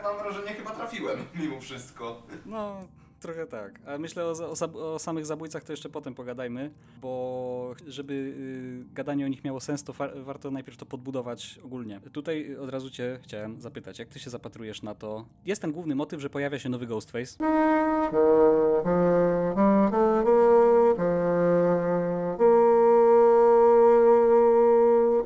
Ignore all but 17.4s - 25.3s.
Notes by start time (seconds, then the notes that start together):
17.40 D#4
18.11 D#3
18.84 F3
19.55 G3
19.90 A3
20.23 A#3
20.97 F3
22.37 A#3